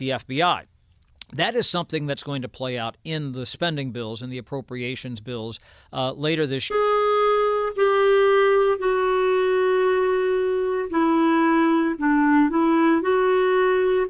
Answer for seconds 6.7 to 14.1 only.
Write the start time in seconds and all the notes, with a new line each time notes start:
6.70 G#4
7.76 G4
8.78 F#4
10.90 E4
11.98 D4
12.49 E4
13.01 F#4